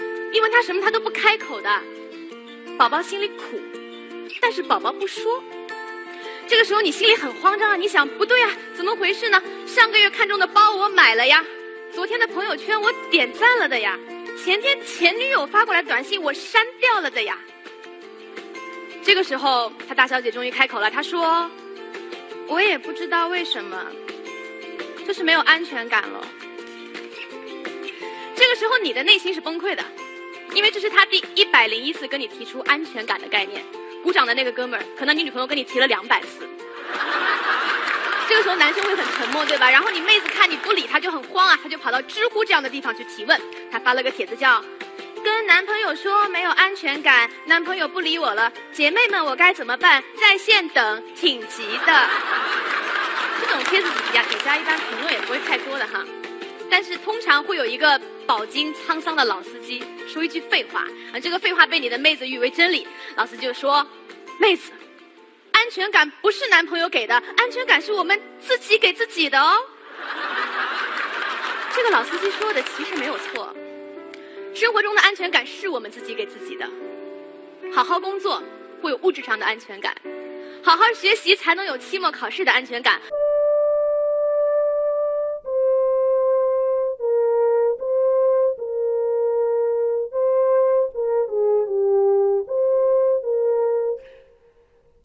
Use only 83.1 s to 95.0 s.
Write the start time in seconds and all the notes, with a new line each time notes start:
83.10 D5
85.44 C5
86.99 A#4
87.78 C5
88.58 A#4
90.11 C5
90.93 A#4
91.28 G#4
91.66 G4
92.47 C5
93.22 A#4